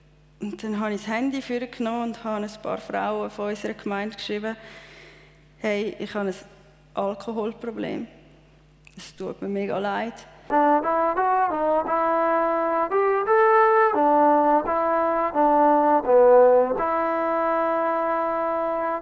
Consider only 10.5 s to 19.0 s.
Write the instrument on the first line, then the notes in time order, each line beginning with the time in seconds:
trombone
10.50 D4
10.82 E4
11.16 F#4
11.50 D#4
11.87 E4
12.90 G4
13.26 A4
13.94 D4
14.66 E4
15.33 D4
16.05 B3
16.78 E4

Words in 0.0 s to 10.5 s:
Und dann habe ich das Handy genommen und habe ein paar Frauen von unserer Gemeinde geschrieben, hey, ich habe ein Alkoholproblem es tut mir mega leid,